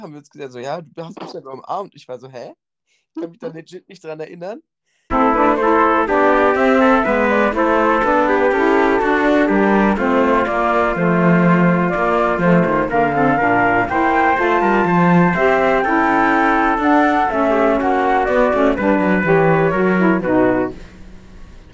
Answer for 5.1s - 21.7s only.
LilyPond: <<
  \new Staff \with { instrumentName = "flute" } { \time 4/4 \tempo 4 = 123 a'8 b'8 c''4 d''4 e''4~ | e''8 d''8 c''4 b'4 a'4~ | a'4 ais'4 c''4 d''4 | c''2 d''4 c''4 |
f''2 g''4 a''4~ | a''4 e''4 g''2 | fis''4 e''4 fis''4 d''4 | b'4 cis''2 b'4 | }
  \new Staff \with { instrumentName = "trumpet" } { \time 4/4 e'4 a'4 g'4. a'8 | b'4 a'4. g'4. | fis'4 g'4 f'2~ | f'1 |
ais'8 a'8 ais'4 c''4. ais'8 | c''2 a'2~ | a'4. g'8 fis'2 | b'2 ais'4 fis'4 | }
  \new Staff \with { instrumentName = "saxophone" } { \time 4/4 c'8 d'8 e'4 d'4 c'4 | b4 e'4 d'4 e'4 | d'2 c'4 ais4 | a2 ais4 a4 |
ais8 c'8 d'4 e'4 f'4~ | f'4 g'4 e'2 | d'4 cis'2 b8 cis'8 | d'4 g'4 fis'8 e'8 dis'4 | }
  \new Staff \with { instrumentName = "cello" } { \time 4/4 a2 b4 c'4 | gis4 a4 b4 cis'4 | d'4 g4 a4 ais4 | f2 ais4 f8 dis8 |
d4 ais,4 ais4 a8 g8 | f4 c'4 cis'2 | d'4 a4 ais4 b8 a8 | g8 fis8 e4 fis4 b,4 | }
>>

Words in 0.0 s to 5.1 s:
Haben wir uns gesagt, so, ja, du hast mich ja umarmt. Ich war so, hä? Ich kann mich da legit nicht dran erinnern.